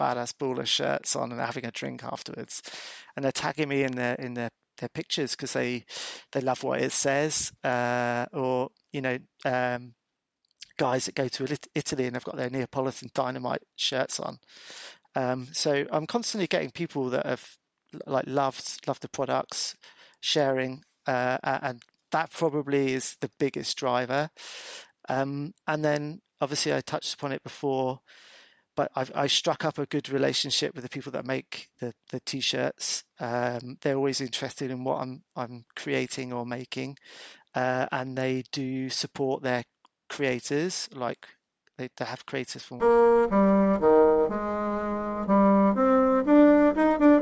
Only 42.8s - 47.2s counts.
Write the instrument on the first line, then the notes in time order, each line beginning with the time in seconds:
bassoon
42.80 A#3
43.30 G3
43.80 D#3
44.28 G#3
45.26 G3
45.74 C4
46.25 D4
46.75 D#4
46.99 D4